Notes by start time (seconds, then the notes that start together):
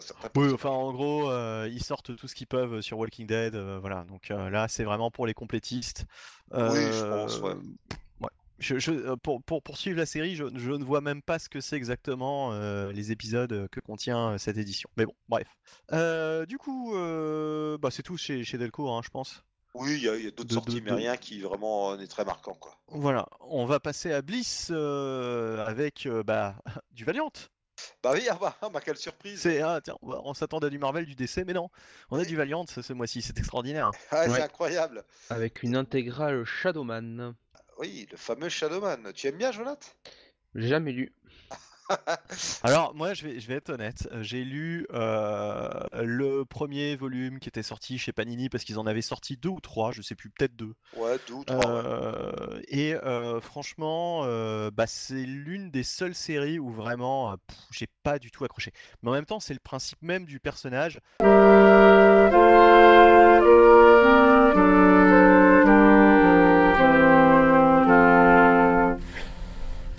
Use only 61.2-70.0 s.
61.20 G3 G4 A#4 E5
62.30 A3 F4 C5 F5
63.39 A#3 A#4 D5
64.00 C4
64.52 F#3 D4 A4
65.10 C5
65.62 G3 G4 A#4
66.21 F3
66.76 E3 C4 C5
67.85 F3 F4 A4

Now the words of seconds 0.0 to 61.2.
à certains Oui, enfin en gros, euh, ils sortent tout ce qu'ils peuvent sur Walking Dead, euh, voilà. Donc euh, là, c'est vraiment pour les complétistes. Oui, je pense, ouais. ouais. Je, je- euh, pour, pour poursuivre la série, je, je ne vois même pas ce que c'est exactement euh, les épisodes que contient euh, cette édition. Mais bon, bref. Euh, du coup, euh, bah, c'est tout chez, chez Delcourt, hein, je pense. Oui, il y a, d'autres sorties, de- mais de- rien qui vraiment euh, n'est très marquant, quoi. Voilà, on va passer à Bliss euh, avec euh, bah, du Valiant. Bah oui, ah bah, ah bah, quelle surprise C'est ah, tiens, on s'attendait à du Marvel, du DC, mais non, on a Oui. du Valiant ce, ce mois-ci, c'est extraordinaire. Ah, C'est Ouais. incroyable Avec une intégrale Shadowman. Oui, le fameux Shadowman. Tu aimes bien, Jonathan? Jamais lu. Alors moi je vais, je vais être honnête, euh, j'ai lu euh, le premier volume qui était sorti chez Panini parce qu'ils en avaient sorti deux ou trois, je sais plus, peut-être deux. Ouais, deux ou trois. ouais. Euh, et euh, franchement, bah, c'est l'une des seules séries où vraiment j'ai pas du tout accroché. Mais en même temps, c'est le principe même du personnage.